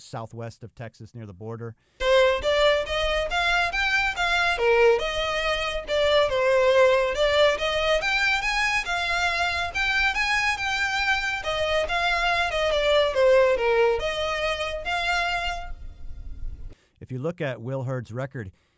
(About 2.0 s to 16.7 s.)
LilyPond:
\new Staff \with { instrumentName = "violin" } { \time 4/4 \tempo 4 = 140 c''4 d''4 dis''4 f''4 | g''4 f''4 ais'4 dis''4~ | dis''4 d''4 c''2 | d''4 dis''4 g''4 gis''4 |
f''2 g''4 gis''4 | g''2 dis''4 f''4~ | f''8 dis''8 d''4 c''4 ais'4 | dis''2 f''2 | }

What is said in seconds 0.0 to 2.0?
southwest of Texas near the border.